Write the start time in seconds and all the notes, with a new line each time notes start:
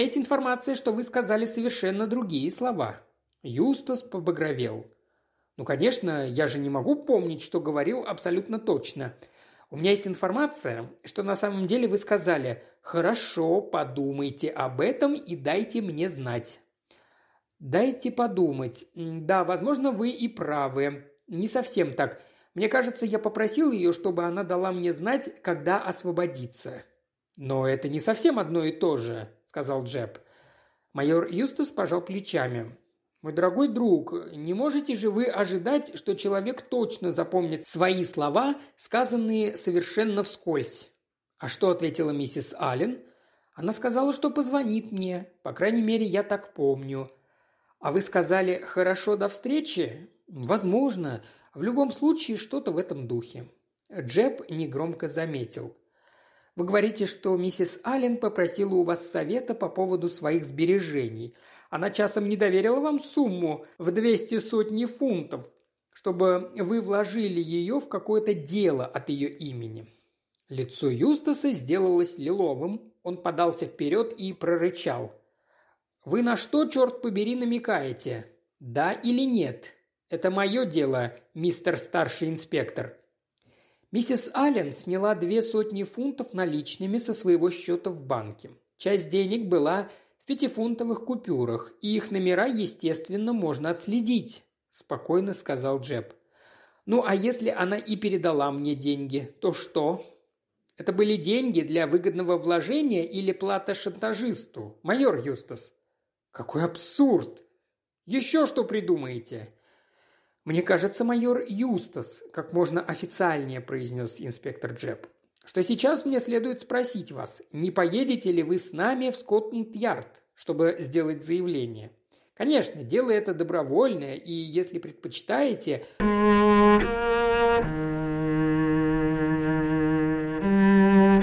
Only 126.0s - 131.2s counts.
126.00 G#3
126.82 A#3
127.63 D#3
130.41 G3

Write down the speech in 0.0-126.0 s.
есть информация, что вы сказали совершенно другие слова. Юстас побагровел. Ну, конечно, я же не могу помнить, что говорил абсолютно точно. У меня есть информация, что на самом деле вы сказали «Хорошо, подумайте об этом и дайте мне знать». «Дайте подумать. Да, возможно, вы и правы. Не совсем так. Мне кажется, я попросил ее, чтобы она дала мне знать, когда освободиться». «Но это не совсем одно и то же»,– сказал Джеб. Майор Юстус пожал плечами. «Мой дорогой друг, не можете же вы ожидать, что человек точно запомнит свои слова, сказанные совершенно вскользь?» «А что ответила миссис Аллен?» «Она сказала, что позвонит мне. По крайней мере, я так помню. А вы сказали «хорошо, до встречи»? Возможно. В любом случае, что-то в этом духе. Джеб негромко заметил. Вы говорите, что миссис Аллен попросила у вас совета по поводу своих сбережений. Она часом не доверила вам сумму в 200 сотни фунтов, чтобы вы вложили ее в какое-то дело от ее имени. Лицо Юстаса сделалось лиловым. Он подался вперед и прорычал. «Вы на что, черт побери, намекаете? Да или нет? Это мое дело, мистер старший инспектор». Миссис Аллен сняла две сотни фунтов наличными со своего счета в банке. Часть денег была в пятифунтовых купюрах, и их номера, естественно, можно отследить»,– спокойно сказал Джеб. «Ну, а если она и передала мне деньги, то что?» «Это были деньги для выгодного вложения или плата шантажисту, майор Юстас?» «Какой абсурд! Еще что придумаете?» «Мне кажется, майор Юстас»,– как можно официальнее произнес инспектор Джеб, «что сейчас мне следует спросить вас, не поедете ли вы с нами в Скотланд-Ярд, чтобы сделать заявление? Конечно, дело это добровольное, и если предпочитаете,